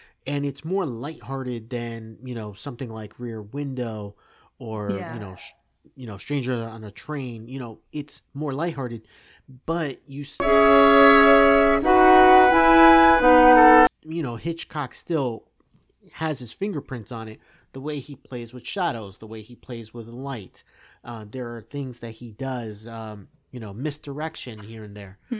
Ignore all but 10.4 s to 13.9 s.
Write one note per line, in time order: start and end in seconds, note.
10.40 11.81 C#4
10.40 11.81 G#4
10.40 11.78 C#5
10.40 11.80 E5
11.81 12.50 D#4
11.81 12.49 F#4
11.81 13.55 B4
11.81 12.51 F#5
12.49 13.18 E4
12.49 13.20 E4
12.49 13.20 G#5
13.18 13.87 B3
13.18 13.87 D#4
13.18 13.87 F#5
13.55 13.87 A4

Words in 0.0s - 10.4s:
and it's more lighthearted than, you know, something like Rear Window or, Yeah. you know, sh- you know, Stranger on a Train, you know, it's more lighthearted, but you